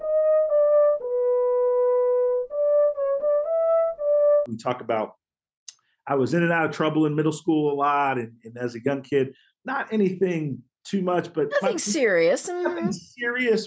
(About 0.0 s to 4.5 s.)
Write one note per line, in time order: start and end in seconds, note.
0.00 0.49 D#5
0.49 0.98 D5
1.00 2.49 B4
2.50 2.94 D5
2.94 3.19 C#5
3.20 3.44 D5
3.44 3.94 E5
3.98 4.46 D5